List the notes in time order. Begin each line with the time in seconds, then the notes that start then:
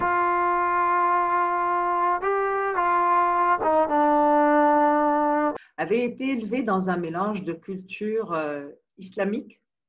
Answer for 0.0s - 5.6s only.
0.00 F4
2.21 G4
2.75 F4
3.63 D#4
3.88 D4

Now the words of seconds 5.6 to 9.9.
avez été élevés dans un mélange de culture euh, islamique